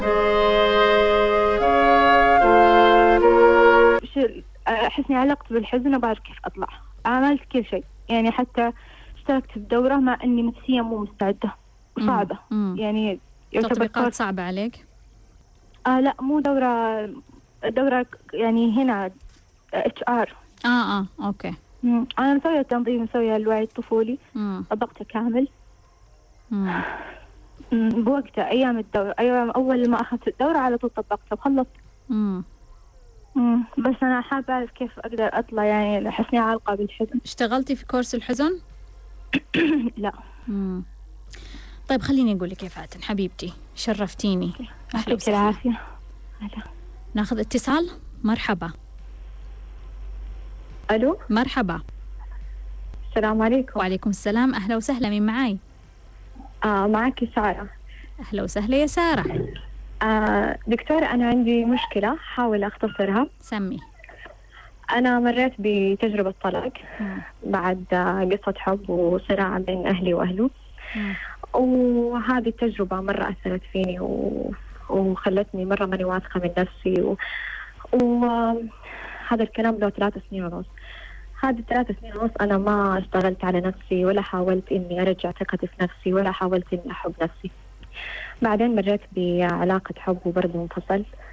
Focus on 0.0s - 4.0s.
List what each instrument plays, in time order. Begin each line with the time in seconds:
0.00 bassoon G#3, clarinet G#4, oboe C5, flute D#5
1.58 bassoon C#3, oboe C#5, flute F5
2.40 bassoon A3, clarinet F4, oboe C5
3.21 bassoon A#3, oboe A#4, flute C#5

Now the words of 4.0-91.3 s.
شو أحس إني علقت بالحزن وبعرف كيف أطلع. عملت كل شيء. يعني حتى اشتركت بدورة مع إني نفسيا مو مستعدة. وصعبة امم يعني تطبيقات صعبة عليك؟ آه لا مو دورة دورة يعني هنا HR آه آه okay. أنا مسوية التنظيم مسوية الوعي الطفولي. طبقته كامل. مم، بوقتها أيام الدورة أيام أول ما أخذت الدورة على طول طبقته وخلصت. مم، بس أنا حابة أعرف كيف أقدر أطلع يعني أحسني عالقة بالحزن. اشتغلتي في كورس الحزن؟ لا. امم طيب خليني أقول لك يا فاتن حبيبتي شرفتيني. أهلا يعطيك العافية. هلا. ناخذ اتصال؟ مرحبا. ألو؟ مرحبا. السلام عليكم. وعليكم السلام. أهلا وسهلا مين معاي؟ آه معك سارة. أهلا وسهلا يا سارة. آه دكتورة أنا عندي مشكلة حاول أختصرها. سمي. أنا مريت بتجربة طلاق بعد قصة حب وصراع بين أهلي وأهله. وهذه التجربة مرة أثرت فيني و... وخلتني مرة ماني واثقة من نفسي و... وهذا الكلام له ثلاث سنين ونص. هذه الثلاث سنين ونص أنا ما اشتغلت على نفسي ولا حاولت إني أرجع ثقتي في نفسي ولا حاولت إني أحب نفسي. بعدين مريت بعلاقة حب وبرضه انفصلت